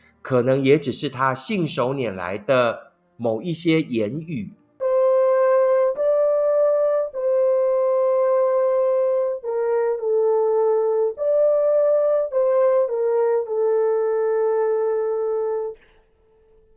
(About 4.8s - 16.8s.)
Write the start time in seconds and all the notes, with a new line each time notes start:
4.80 C5
5.96 D5
7.13 C5
9.43 A#4
9.99 A4
11.17 D5
12.31 C5
12.88 A#4
13.46 A4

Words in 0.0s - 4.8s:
可能也只是他信手拈来的某一些言语，